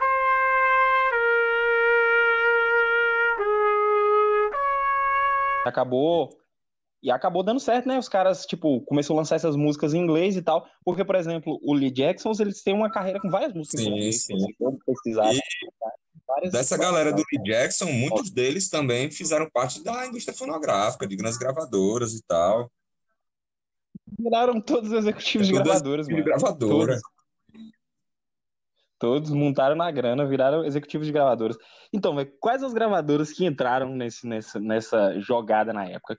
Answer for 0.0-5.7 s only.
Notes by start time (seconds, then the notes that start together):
0.00 C5
1.11 A#4
3.38 G#4
4.52 C#5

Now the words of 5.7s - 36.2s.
Acabou. E acabou dando certo, né? Os caras, tipo, começou a lançar essas músicas em inglês e tal. Porque, por exemplo, o Lee Jacksons, eles têm uma carreira com várias músicas em Sim, inglês. sim. Pesquisar, E várias- Dessa galera do Lee Jackson, muitos deles também fizeram parte da indústria fonográfica, de grandes gravadoras e tal. Viraram todos executivos de gravadoras, de mano. gravadora. Todos montaram na grana, viraram executivos de gravadoras. Então, quais as gravadoras que entraram nesse, nessa, nessa jogada na época?